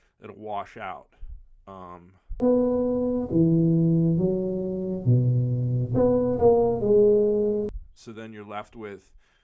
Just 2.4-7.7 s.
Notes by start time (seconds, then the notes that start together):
2.40 B3
3.31 E3
4.17 F#3
5.05 B2
5.94 B3
6.39 A#3
6.80 G#3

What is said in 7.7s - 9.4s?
so then you're left with